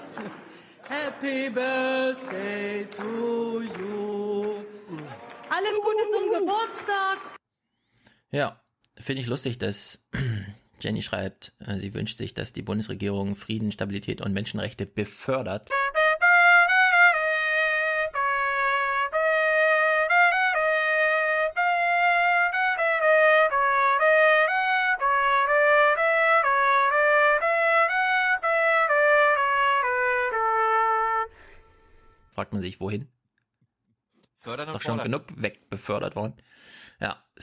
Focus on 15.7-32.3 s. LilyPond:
\new Staff \with { instrumentName = "trumpet" } { \time 4/4 \tempo 4 = 123 cis''8 dis''8 f''4 fis''8 f''8 dis''4~ | dis''4 cis''2 dis''4~ | dis''4 f''8 fis''8 dis''2 | f''2 fis''8 e''8 dis''4 |
cis''4 dis''4 fis''4 cis''4 | d''4 e''4 cis''4 d''4 | e''4 fis''4 e''4 d''4 | cis''4 b'4 a'2 | }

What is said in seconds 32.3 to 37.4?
Fragt man sich, wohin? Fördern ist doch schon genug wegbefördert worden. Ja,